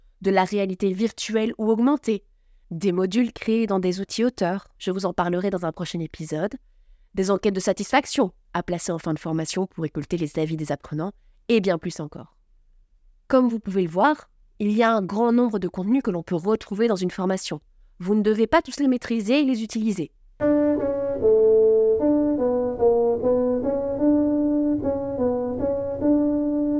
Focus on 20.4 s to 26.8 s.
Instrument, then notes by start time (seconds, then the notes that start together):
tuba
20.40 D4
20.78 C#4
21.21 A3
21.99 D4
22.37 B3
22.79 A#3
23.22 B3
23.63 C#4
23.98 D4
24.82 C#4
25.17 B3
25.59 C#4
26.01 D4